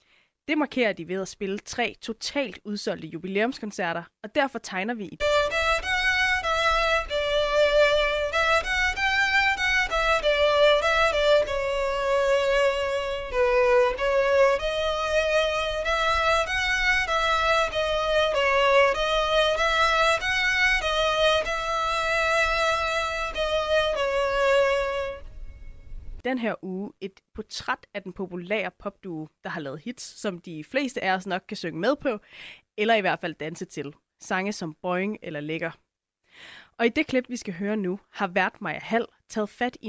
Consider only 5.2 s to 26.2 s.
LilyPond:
\new Staff \with { instrumentName = "violin" } { \time 4/4 \tempo 4 = 96 d''8 e''8 fis''4 e''4 d''4~ | d''4 e''8 fis''8 g''4 fis''8 e''8 | d''4 e''8 d''8 cis''2~ | cis''4 b'4 cis''4 dis''4~ |
dis''4 e''4 fis''4 e''4 | dis''4 cis''4 dis''4 e''4 | fis''4 dis''4 e''2~ | e''4 dis''4 cis''2 | }